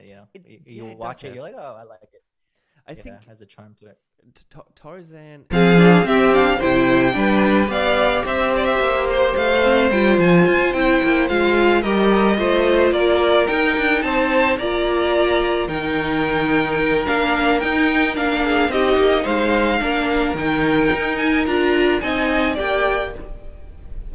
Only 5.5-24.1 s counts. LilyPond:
<<
  \new Staff \with { instrumentName = "violin" } { \time 4/4 \tempo 4 = 109 f''4 e''8 f''8 g''2 | f''4 e''8 d''16 e''8. c''8 f''4 | g''8 gis''4 g''4 f''4 dis''8~ | dis''4. d''4 g''4 a''8~ |
a''8 ais''2 g''4.~ | g''4 f''4 g''4 f''4 | dis''4 f''2 g''4~ | g''8 gis''8 ais''4 gis''4 g''4 | }
  \new Staff \with { instrumentName = "violin" } { \time 4/4 gis'4 g'4 c''4 b'4 | d''4 c''2.~ | c''2.~ c''8 ais'8~ | ais'8 c''4 ais'2 c''8~ |
c''8 d''2 ais'4.~ | ais'2.~ ais'8 gis'8 | g'4 c''4 ais'2~ | ais'2 dis''4 d''4 | }
  \new Staff \with { instrumentName = "viola" } { \time 4/4 c'8 d'8 c'8 d'8 e'4 d'4 | g'2.~ g'8 c'8 | f'4. e'4 f'4 g'8~ | g'8 f'2 dis'4.~ |
dis'8 f'2 dis'4.~ | dis'4 d'4 dis'4 d'4 | dis'2 d'4 dis'4~ | dis'4 f'4 dis'4 g'4 | }
  \new Staff \with { instrumentName = "cello" } { \time 4/4 f4 c'4 c4 g4 | b4 c'4 ais4 a4 | g8 f8 f'8 c'8 ais8 gis4 g8~ | g8 a4 ais4 dis'8 d'8 c'8~ |
c'8 ais2 dis4.~ | dis4 ais4 dis'4 ais4 | c'8 ais8 gis4 ais4 dis4 | dis'4 d'4 c'4 ais4 | }
>>